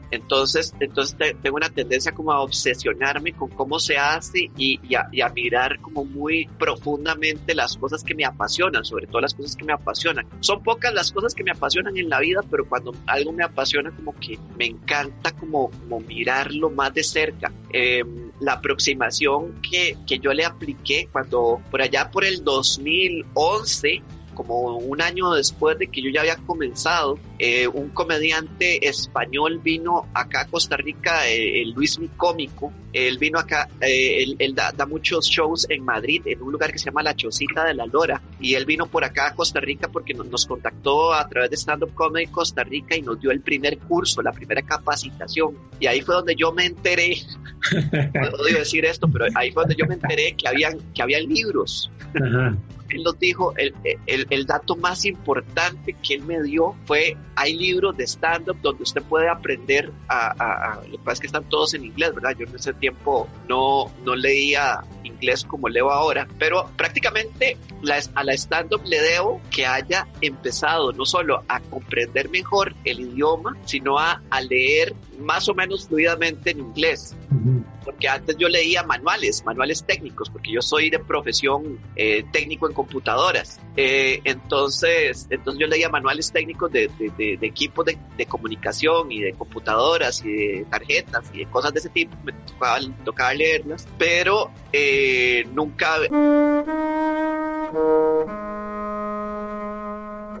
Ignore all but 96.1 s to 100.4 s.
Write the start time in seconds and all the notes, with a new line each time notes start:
96.10 D4
96.66 D#4
97.72 D#3
98.26 G#3